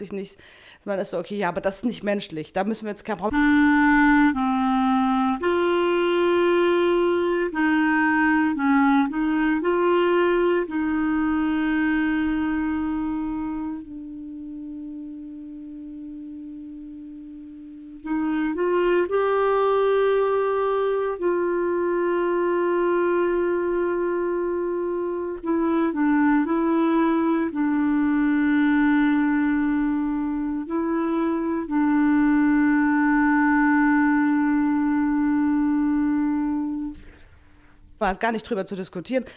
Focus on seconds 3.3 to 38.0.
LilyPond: \new Staff \with { instrumentName = "clarinet" } { \time 4/4 \tempo 4 = 57 d'4 c'4 f'2 | dis'4 cis'8 dis'8 f'4 dis'4~ | dis'2 d'2~ | d'2 dis'8 f'8 g'4~ |
g'4 f'2.~ | f'4 e'8 d'8 e'4 d'4~ | d'2 e'4 d'4~ | d'1 | }